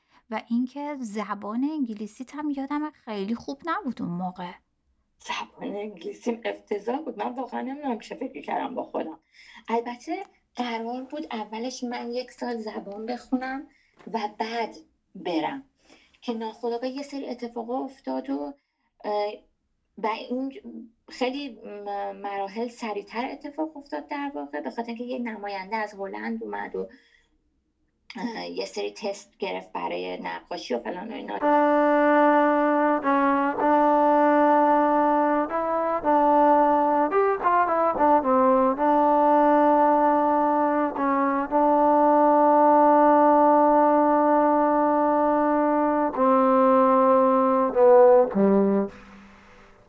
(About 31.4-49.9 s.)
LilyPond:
\new Staff \with { instrumentName = "trombone" } { \time 4/4 \tempo 4 = 110 d'2. cis'4 | d'2.~ d'8 e'8~ | e'8 d'2 g'8 f'8 e'8 | d'8 c'4 d'2~ d'8~ |
d'4. cis'4 d'4.~ | d'1~ | d'2. c'4~ | c'2 b4 g4 | }